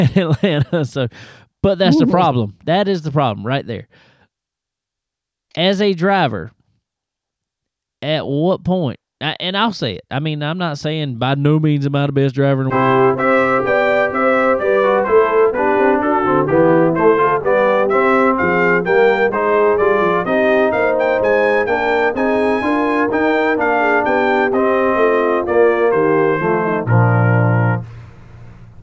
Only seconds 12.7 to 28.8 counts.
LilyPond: <<
  \new Staff \with { instrumentName = "trumpet" } { \time 4/4 \tempo 4 = 127 c''4 e''4 g''4 e''4 | d''4 c''4 b'4 a'4 | g'4 c''4 d''4 e''4 | f''4 g''4 c''4 d''4 |
dis''4 f''8 g''8 gis''4 g''4 | gis''2 g''4 f''4 | g''4 dis''2 d''4 | c''2 ais'2 | }
  \new Staff \with { instrumentName = "horn" } { \time 4/4 g'4 c''4 d''4 c''4 | b'4 a'4 g'4 fis'4 | e'4. a'8 g'2 | gis'4 ais'4 gis'2 |
g'4 c''2 ais'4 | gis'4 ais'2~ ais'8 gis'8 | g'2 f'2 | g'4 f'8 dis'8 d'2 | }
  \new Staff \with { instrumentName = "trombone" } { \time 4/4 e'4 g'2.~ | g'8 fis'8 e'4 d'4. c'8 | b4 a8 f'8 b4 c'4~ | c'4 ais4 dis'4 f'4 |
dis'2. d'4 | dis'4 f'4 dis'4 d'4~ | d'4 c'2 ais4~ | ais4 a4 f2 | }
  \new Staff \with { instrumentName = "tuba" } { \time 4/4 c4 c'4 b4 c'4 | g4 a4 b8 c'8 d'8 d8 | e4 a4 g4 c'4 | f4 g4 gis4 g8 f8 |
c'4 ais4 gis4 ais4 | c'4 d'4 dis'4 ais4 | b4 c'4 a4 ais4 | dis4 f4 ais,2 | }
>>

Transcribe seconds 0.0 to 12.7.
Atlanta. So, but that's the problem. That is the problem right there. As a driver, at what point? And I'll say it. I mean, I'm not saying by no means am I the best driver in the